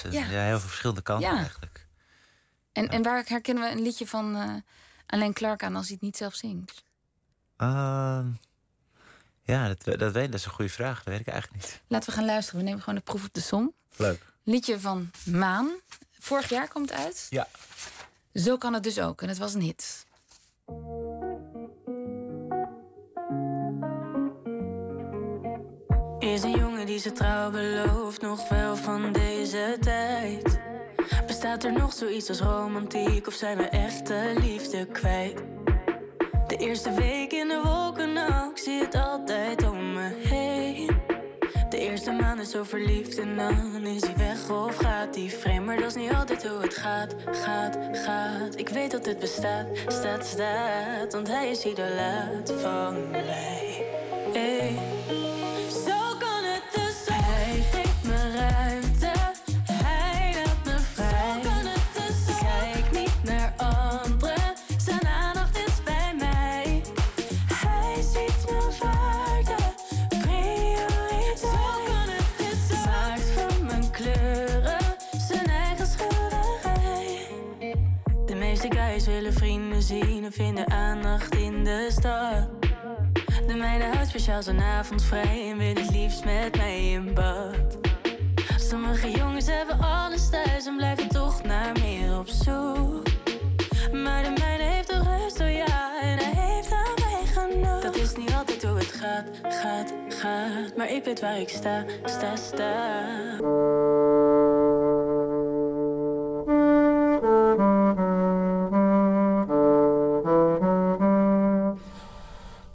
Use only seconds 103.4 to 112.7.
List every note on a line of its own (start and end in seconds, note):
103.40 106.44 D3
106.45 107.21 D4
107.21 107.56 A3
107.56 107.94 G3
107.95 108.70 F#3
108.70 109.46 G3
109.47 110.23 D3
110.23 110.59 E3
110.59 110.97 F#3
110.98 111.74 G3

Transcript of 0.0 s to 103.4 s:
Ja. ja. heel veel verschillende kanten ja. eigenlijk. En, en waar herkennen we een liedje van uh, Alain Clark aan als hij het niet zelf zingt? ja, dat, dat, weet, dat is een goede vraag. Dat weet ik eigenlijk niet. Laten we gaan luisteren. We nemen gewoon de proef op de som. Leuk. Liedje van Maan. Vorig jaar komt het uit. Ja. Zo kan het dus ook. En het was een hit. Is een jongen die ze trouw belooft, nog wel van deze tijd. Bestaat er nog zoiets als romantiek of zijn we echte liefde kwijt? De eerste week in de wolken, nou, ik zie het altijd om me heen. De eerste maand is zo verliefd en dan is hij weg of gaat hij vreemd. Maar dat is niet altijd hoe het gaat, gaat, gaat. Ik weet dat het bestaat, staat, staat. Want hij is idolaat van mij. je als een avond vrij en wil het liefst met mij in bad. Sommige jongens hebben alles thuis en blijven toch naar meer op zoek. Maar de mijne heeft toch rust, oh ja, en hij heeft aan mij genoeg. Dat is niet altijd hoe het gaat, gaat, gaat. Maar ik weet waar ik sta, sta, sta.